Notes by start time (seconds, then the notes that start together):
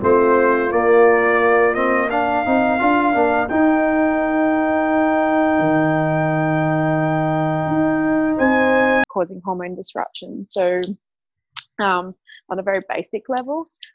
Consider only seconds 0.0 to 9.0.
0.00 A3 C4 F4 C5
0.69 A#3 D5
1.74 C4 D#5
2.10 D4 A#4 F5
2.45 C4 D#4
2.79 D4 F4
3.13 A#3 D4
3.48 D#4 G5
5.59 D#3
7.67 D#4
8.36 C4 C5 G#5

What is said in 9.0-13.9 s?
causing hormone disruption. So um, on a very basic level